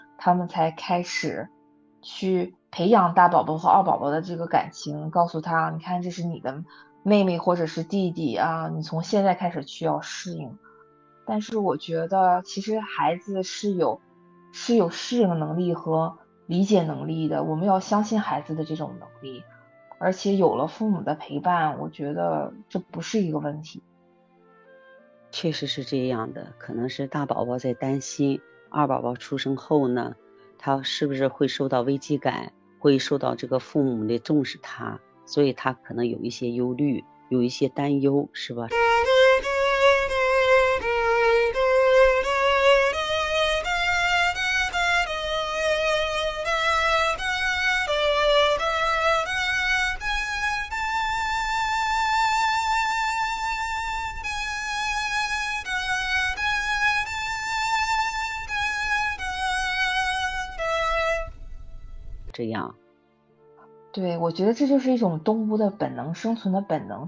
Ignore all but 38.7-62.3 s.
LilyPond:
\new Staff \with { instrumentName = "violin" } { \time 4/4 \tempo 4 = 85 ais'8 c''8 cis''4 c''4 ais'4 | c''4 cis''4 dis''4 f''4 | fis''8 f''8 dis''2 e''4 | fis''4 d''4 e''4 fis''4 |
gis''4 a''2.~ | a''2 gis''2 | fis''4 gis''4 a''2 | gis''4 fis''2 e''4 | }